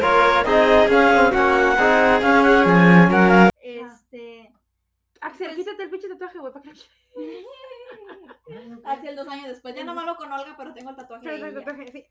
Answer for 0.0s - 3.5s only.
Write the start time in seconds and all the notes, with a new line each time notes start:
0.00 A#3 F4 A#4 C#5
0.44 C4 D#4 G#4 D#5
0.87 C#4 F5
1.14 C4
1.31 A#3 C#4 F#4 F#5
1.78 C4 D#4 G#4
2.21 C#4 F5
2.42 F#5
2.65 F3 G#5
3.08 F#3 A#4 F#5
3.28 F5